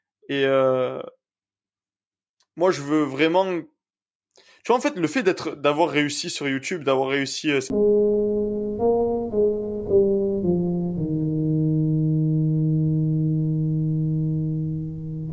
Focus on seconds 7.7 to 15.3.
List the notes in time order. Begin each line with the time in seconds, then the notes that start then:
7.70 G#3
8.79 A#3
9.31 G#3
9.89 G3
10.43 F3
10.96 D#3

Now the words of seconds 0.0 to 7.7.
Et euh, moi, je veux vraiment. Tu vois, en fait, le fait d'être, d'avoir réussi sur YouTube, d'avoir réussi euh, ce